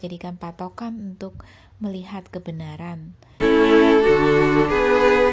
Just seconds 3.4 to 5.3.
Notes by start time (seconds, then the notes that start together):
3.40 A3 C#4 E4 A4
4.01 D4 F#4
4.08 D3
4.68 B3 G#4 B4